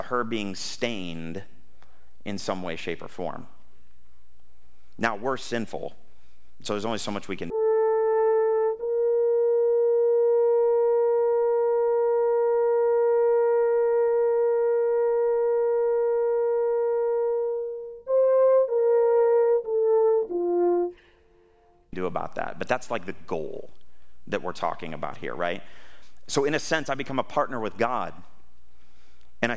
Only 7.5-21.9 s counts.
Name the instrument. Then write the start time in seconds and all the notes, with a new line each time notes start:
horn
7.50 A4
8.79 A#4
18.06 C5
18.68 A#4
19.64 A4
20.29 F4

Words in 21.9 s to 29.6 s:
do about that. But that's like the goal that we're talking about here, right? So, in a sense, I become a partner with God, and I